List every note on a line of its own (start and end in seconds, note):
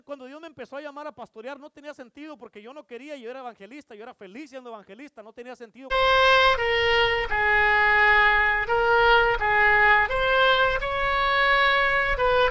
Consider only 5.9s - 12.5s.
5.90 6.57 C5
6.57 7.27 A#4
7.30 8.67 G#4
8.67 9.37 A#4
9.39 10.09 G#4
10.09 10.79 C5
10.80 12.17 C#5
12.17 12.51 B4